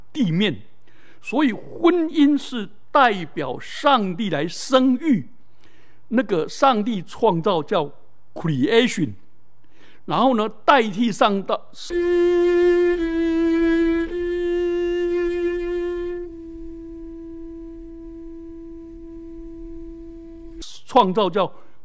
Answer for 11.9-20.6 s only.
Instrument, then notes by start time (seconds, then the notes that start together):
viola
11.90 F4
12.98 E4
14.09 F4
16.25 E4